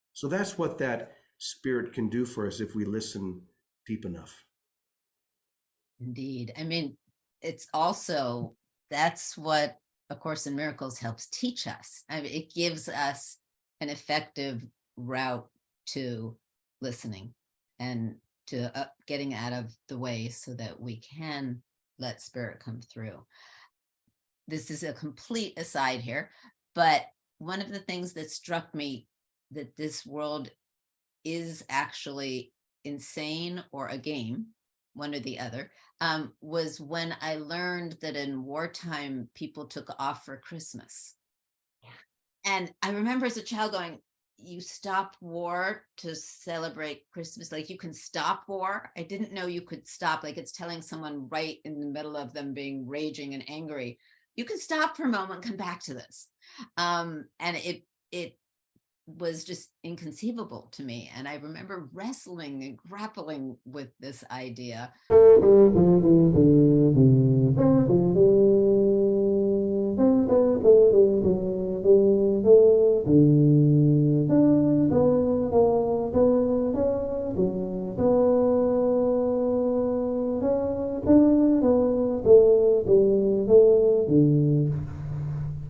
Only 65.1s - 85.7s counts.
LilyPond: \new Staff \with { instrumentName = "tuba" } { \time 4/4 \tempo 4 = 98 a8 g8 f8 e8 d4 c4 | c'8 f8 g2. | c'8 b8 a8 g8 fis4 g4 | a4 d2 d'4 |
b4 ais4 b4 cis'4 | fis4 b2.~ | b4 cis'4 d'4 b4 | a4 g4 a4 d4 | }